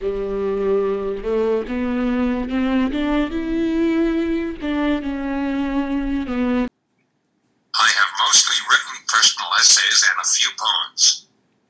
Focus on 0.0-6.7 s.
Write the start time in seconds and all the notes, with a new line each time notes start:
0.01 G3
1.23 A3
1.68 B3
2.49 C4
2.91 D4
3.30 E4
4.61 D4
5.02 C#4
6.27 B3